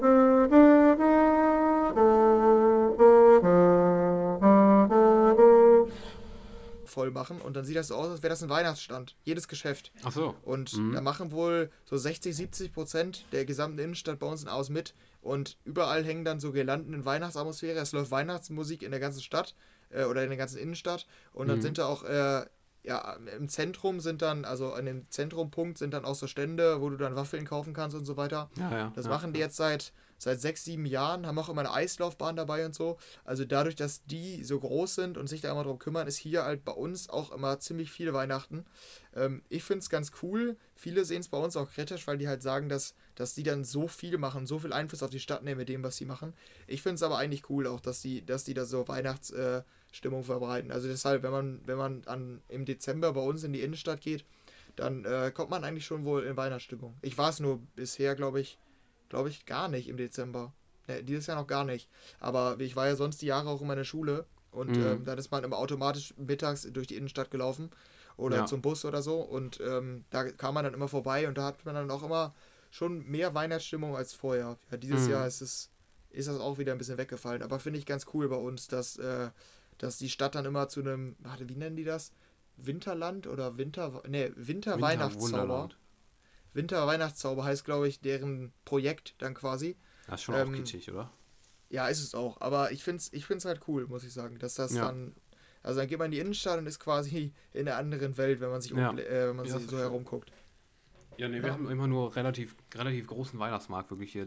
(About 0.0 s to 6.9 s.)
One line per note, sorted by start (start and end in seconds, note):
0.00 0.49 C4
0.49 0.97 D4
0.97 1.94 D#4
1.94 2.92 A3
2.98 3.41 A#3
3.41 4.38 F3
4.40 4.88 G3
4.88 5.35 A3
5.35 5.84 A#3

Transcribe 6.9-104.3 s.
voll machen und dann sieht das so aus, als wäre das ein Weihnachtsstand. Jedes Geschäft. Ach so. Und mhm. da machen wohl so 60, 70 Prozent der gesamten Innenstadt bei uns in Aus mit und überall hängen dann so Girlanden in Weihnachtsatmosphäre. Es läuft Weihnachtsmusik in der ganzen Stadt äh, oder in der ganzen Innenstadt und dann mhm. sind da auch äh, ja, im Zentrum sind dann, also an dem Zentrumpunkt sind dann auch so Stände, wo du dann Waffeln kaufen kannst und so weiter. Ja, ja, das ja, machen die jetzt seit, seit sechs, sieben Jahren, haben auch immer eine Eislaufbahn dabei und so. Also dadurch, dass die so groß sind und sich da immer drum kümmern, ist hier halt bei uns auch immer ziemlich viel Weihnachten. Ähm, ich finde es ganz cool. Viele sehen es bei uns auch kritisch, weil die halt sagen, dass, dass die dann so viel machen, so viel Einfluss auf die Stadt nehmen mit dem, was sie machen. Ich finde es aber eigentlich cool auch, dass die, dass die da so Weihnachts... Äh, Stimmung verbreiten. Also deshalb, wenn man, wenn man an, im Dezember bei uns in die Innenstadt geht, dann äh, kommt man eigentlich schon wohl in Weihnachtsstimmung. Ich war es nur bisher, glaube ich, glaube ich, gar nicht im Dezember. Ne, dieses Jahr noch gar nicht. Aber ich war ja sonst die Jahre auch in meiner Schule und mhm. ähm, dann ist man immer automatisch mittags durch die Innenstadt gelaufen oder ja. zum Bus oder so und ähm, da kam man dann immer vorbei und da hat man dann auch immer schon mehr Weihnachtsstimmung als vorher. Ja, dieses mhm. Jahr ist es ist das auch wieder ein bisschen weggefallen, aber finde ich ganz cool bei uns, dass äh, dass die Stadt dann immer zu einem, warte, wie nennen die das? Winterland oder Winter, ne, Winter-Weihnachtszauber. Winter-Weihnachtszauber heißt, glaube ich, deren Projekt dann quasi. Das ist schon ähm, auch kitschig, oder? Ja, ist es auch. Aber ich finde es ich find's halt cool, muss ich sagen, dass das ja. dann. Also dann geht man in die Innenstadt und ist quasi in einer anderen Welt, wenn man sich, ja. um, äh, wenn man ja, sich so herumguckt. Ja, ne, wir haben immer nur relativ, relativ großen Weihnachtsmarkt wirklich hier.